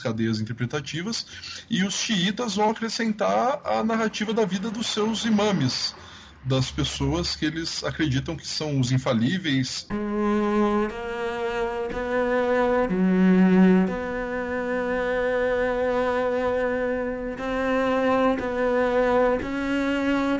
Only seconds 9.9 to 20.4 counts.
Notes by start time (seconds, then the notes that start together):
9.90 G#3
10.90 A#3
11.92 B3
12.88 F#3
13.87 B3
17.37 C4
18.39 B3
19.42 C#4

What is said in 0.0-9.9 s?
cadeias interpretativas. E os xiitas vão acrescentar a narrativa da vida dos seus imames, das pessoas que eles acreditam que são os infalíveis,